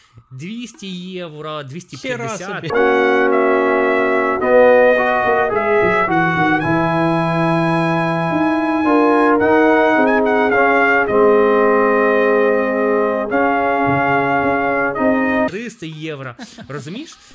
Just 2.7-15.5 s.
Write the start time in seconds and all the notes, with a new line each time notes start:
2.70 A#3 C#4 F#4 F#5
3.31 E5
4.40 B3 D#5
4.97 F#4 B4
5.25 A#3
5.49 G#3 G#4 E5
5.82 F#3
6.07 E3 F#4 F#5
6.36 D#3
6.60 E3 E4 G#5
8.30 D#4
8.84 D4 F4 A#4
9.39 D#4 F#5
9.95 C4 G#4
10.06 G#5
10.25 F#5
10.50 C#4 F5
11.07 G#3 C4 D#5
13.29 C#4 F5
13.86 C#3
14.42 C#4
14.94 C4 D#4 D#5